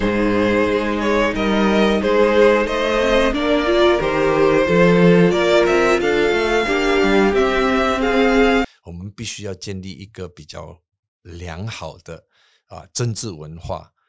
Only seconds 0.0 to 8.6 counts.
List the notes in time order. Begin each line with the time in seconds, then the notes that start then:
0.00 G#2 D#4 G#4 C5
0.67 G#3
1.00 C#5
1.34 G3 A#4 D#5
2.01 G#3 G#4 C5
2.66 A3 C5 D#5
3.00 C4
3.32 A#3 D4 A#4 D5
3.66 F4
4.00 D#3 G4 C5
4.65 F3 F4 A4
5.30 A#3 A#4 D5
5.66 C4 E5
6.00 D4 A4 F5
6.31 A3
6.66 A#3 D4 G4
7.02 G3
7.33 C4 E5
8.00 G#4 F5